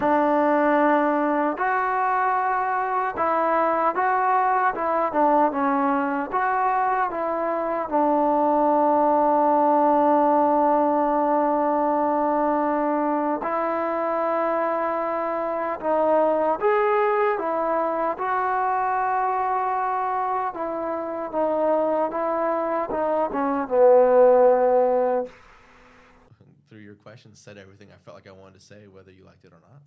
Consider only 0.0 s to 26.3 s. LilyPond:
\new Staff \with { instrumentName = "trombone" } { \time 4/4 \tempo 4 = 76 d'2 fis'2 | e'4 fis'4 e'8 d'8 cis'4 | fis'4 e'4 d'2~ | d'1~ |
d'4 e'2. | dis'4 gis'4 e'4 fis'4~ | fis'2 e'4 dis'4 | e'4 dis'8 cis'8 b2 | }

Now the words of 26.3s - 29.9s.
through your questions, said everything I felt like I wanted to say, whether you liked it or not.